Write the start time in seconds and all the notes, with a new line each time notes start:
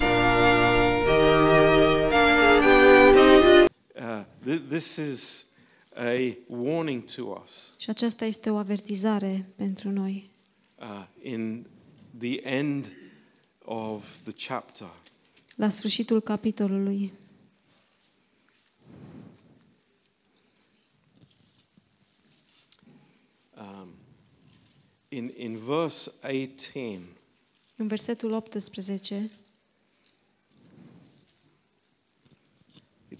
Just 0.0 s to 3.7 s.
0.00 A#2 D4 A#4 F5
1.05 D#3 G4 D#5
2.10 A#3 D4 F5
2.39 G#4
2.60 B3 G4 G5
3.13 C4 D#4 D#5
3.42 D4 F4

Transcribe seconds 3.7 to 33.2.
uh, th- this is a warning to us. și aceasta este o avertizare pentru noi. Uh, in the end of the chapter, La sfârșitul capitolului, um, in, in verse 18, în versetul 18, it